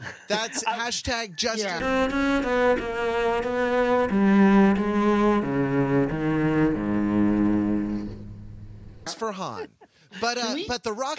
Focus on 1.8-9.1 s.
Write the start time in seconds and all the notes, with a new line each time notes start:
1.80 C4
2.10 C#4
2.43 B3
2.79 A#3
3.43 B3
4.10 G3
4.76 G#3
5.42 C#3
6.09 D#3
6.75 G#2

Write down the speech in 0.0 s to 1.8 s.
That's hashtag justice yeah.